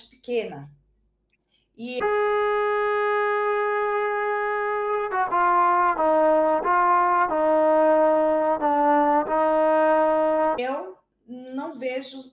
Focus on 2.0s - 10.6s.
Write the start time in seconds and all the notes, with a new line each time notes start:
2.00 G#4
5.11 F#4
5.31 F4
5.97 D#4
6.63 F4
7.29 D#4
8.59 D4
9.26 D#4